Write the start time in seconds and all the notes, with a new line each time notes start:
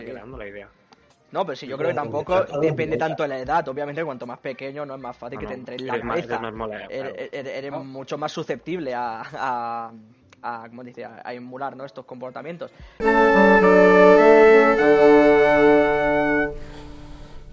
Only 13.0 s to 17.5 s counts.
13.00 A3 C#4 A4 A5
13.34 G3
13.60 F#3 D4 D5
14.17 A3 E5
14.47 C#4
14.77 D3 D4 F#5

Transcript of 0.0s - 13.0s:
quedando la idea. No, pero sí, yo creo que tampoco depende tanto de la edad. Obviamente, cuanto más pequeño, no es más fácil No, que te no, entre en la eres más- cabeza. eres más Eres, claro. eres- eres No. mucho más susceptible a, a, a ¿cómo dice? A, a emular ¿no? estos comportamientos.